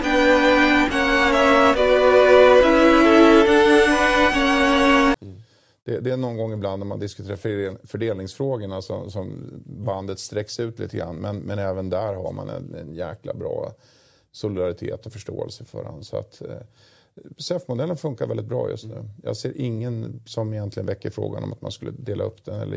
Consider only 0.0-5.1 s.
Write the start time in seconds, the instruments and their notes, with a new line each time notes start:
0.00 cello B3, viola D4, violin B4 G5
0.89 cello A#3, viola C#4, violin C#5 F#5
1.32 violin E5
1.74 cello B3, viola F#4, violin B4 D5
2.61 cello C#4, viola E4, violin E5
3.03 violin A4
3.44 viola D4, cello D4, violin F#5
3.89 violin B4
4.31 cello A#3, viola C#4, violin C#5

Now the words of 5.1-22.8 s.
Mm. Det, det, är någon gång ibland när man diskuterar fördelningsfrågorna som, som bandet sträcks ut lite grann. Men, men även där har man en, en jäkla bra solidaritet och förståelse för honom. Så att, eh, SEF-modellen funkar väldigt bra just nu. Jag ser ingen som egentligen väcker frågan om att man skulle dela upp den eller